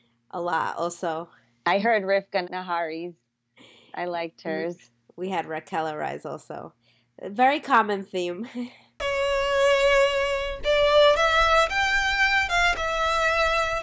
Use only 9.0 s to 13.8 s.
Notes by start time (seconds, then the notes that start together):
9.00 C#5
10.64 D5
11.16 E5
11.69 G5
12.49 F5
12.76 E5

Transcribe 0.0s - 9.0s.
a lot also. I heard Rivka Nahari's. I liked hers. We had Raquel Arise also. A very common theme.